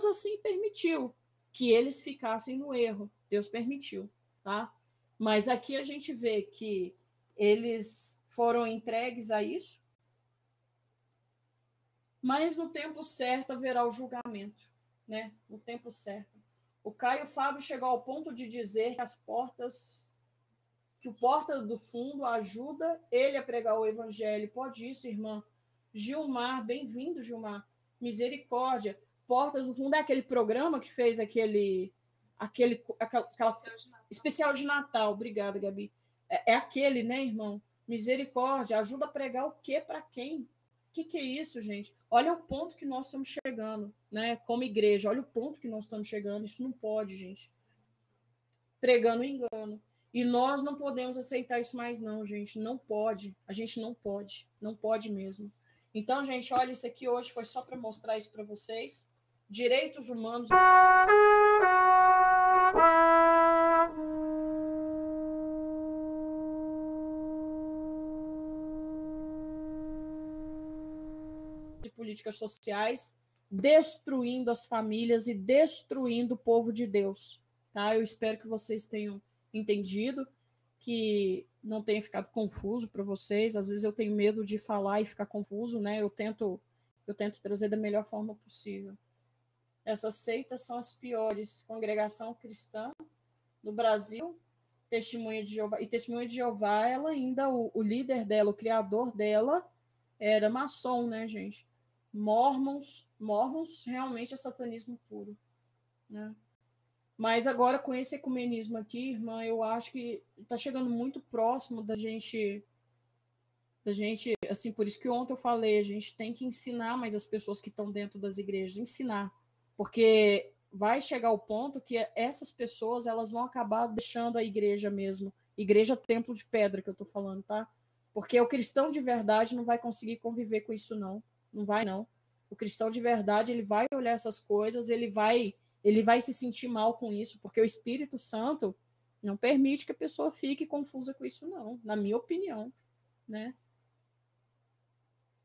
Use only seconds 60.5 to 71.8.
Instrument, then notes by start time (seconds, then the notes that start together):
trombone
60.51 F#4
61.07 G#4
61.61 F#4
62.76 E4
63.89 D#4